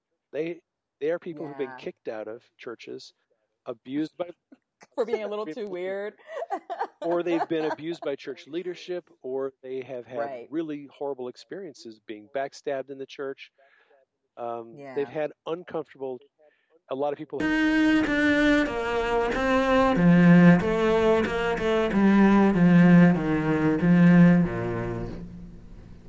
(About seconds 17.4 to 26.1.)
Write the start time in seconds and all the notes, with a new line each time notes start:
17.40 D#4
18.06 D4
18.66 A#3
19.34 C4
19.96 F3
20.60 A3
21.25 A#3
21.58 A3
21.93 G3
22.54 F3
23.14 D#3
23.81 F3
24.44 A#2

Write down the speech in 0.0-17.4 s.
They they are people who've been kicked out of churches, abused by, for being a little too weird. or they've been abused by church leadership, or they have had Right. really horrible experiences being backstabbed in the church. Um, Yeah. They've had uncomfortable. A lot of people